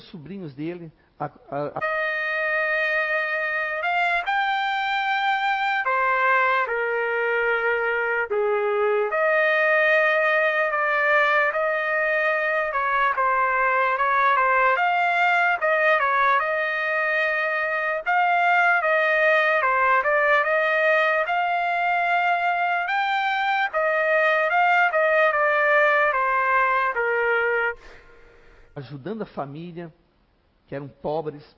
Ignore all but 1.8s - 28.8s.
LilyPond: \new Staff \with { instrumentName = "trumpet" } { \time 4/4 \tempo 4 = 74 dis''2~ dis''8 f''8 g''4~ | g''4 c''4 ais'2 | gis'4 dis''2 d''4 | dis''4. cis''8 c''4 cis''8 c''8 |
f''4 dis''8 cis''8 dis''2 | f''4 dis''4 c''8 d''8 dis''4 | f''2 g''4 dis''4 | f''8 dis''8 d''4 c''4 ais'4 | }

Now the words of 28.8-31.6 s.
ajudando a família, que eram pobres,